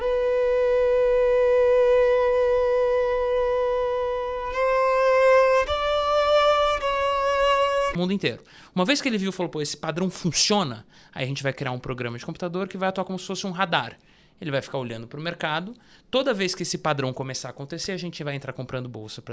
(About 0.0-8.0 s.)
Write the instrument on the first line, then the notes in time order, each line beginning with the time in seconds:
violin
0.00 B4
4.53 C5
5.67 D5
6.80 C#5